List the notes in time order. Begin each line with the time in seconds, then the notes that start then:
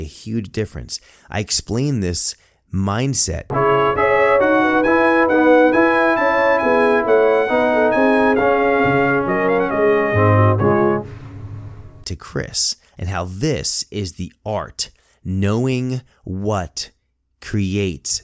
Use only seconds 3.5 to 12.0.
3.50 C#3 E4 G#4 C#5
3.94 C#4 G#4 C#5 E5
4.39 D#4 F#4 F#5
4.62 B4
4.83 E4 G#5
5.27 B3 D#4 F#5
5.72 E4 G#5
6.16 C#4 C#5 A5
6.58 B3 G#4 G#5
7.04 A3 C#5 F#5
7.48 B3 D#4 B4
7.73 A4
7.91 C4 G#4 G#5
8.35 C#4 F5
8.84 C#3
9.25 F#3 A#4 D#5
9.48 F5
9.59 F#5
9.69 G#3 G#4 D#5
10.12 G#2 C4
10.36 F#4
10.57 C#3 G#3 F4 C#5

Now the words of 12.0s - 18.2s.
to Chris and how this is the art, knowing what creates